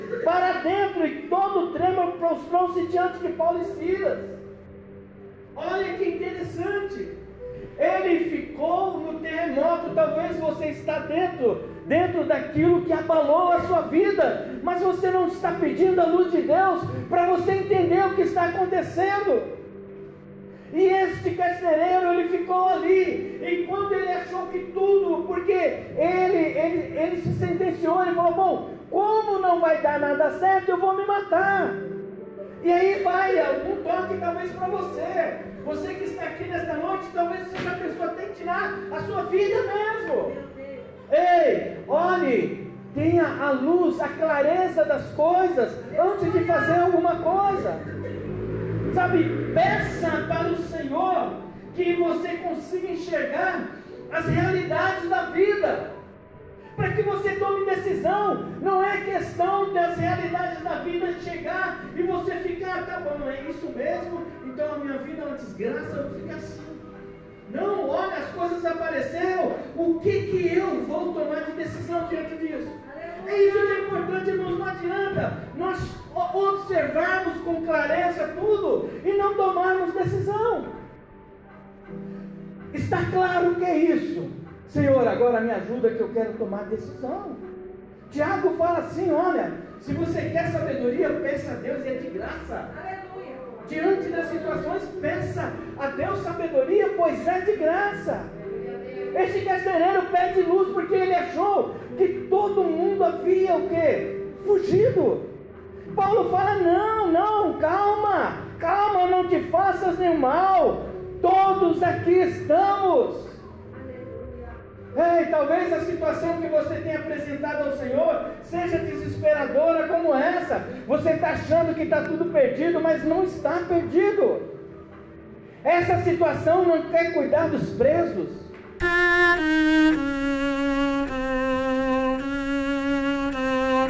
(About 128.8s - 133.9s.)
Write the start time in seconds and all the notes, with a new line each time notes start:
128.81 F4
129.37 D#4
129.94 C#4
131.08 C4
132.20 C#4
133.33 C4